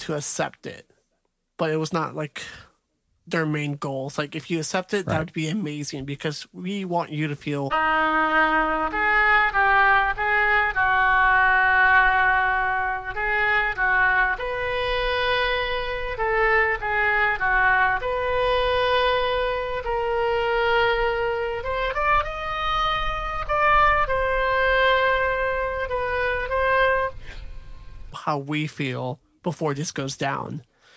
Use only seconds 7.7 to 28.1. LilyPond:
\new Staff \with { instrumentName = "oboe" } { \time 4/4 \tempo 4 = 99 dis'2 gis'4 g'4 | gis'4 fis'2.~ | fis'4 gis'4 fis'4 b'4~ | b'2 a'4 gis'4 |
fis'4 b'2. | ais'2. c''8 d''8 | dis''2 d''4 c''4~ | c''2 b'4 c''4 | }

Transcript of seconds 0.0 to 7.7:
to accept it, but it was not like their main goals. Like if you accept it, that would be amazing because we want you to feel